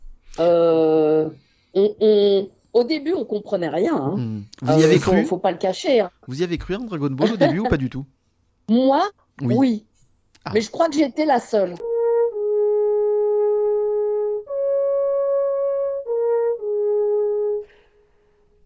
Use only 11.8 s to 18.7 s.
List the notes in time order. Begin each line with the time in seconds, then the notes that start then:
11.80 A#4
12.31 G#4
14.46 C#5
16.06 A#4
16.58 G#4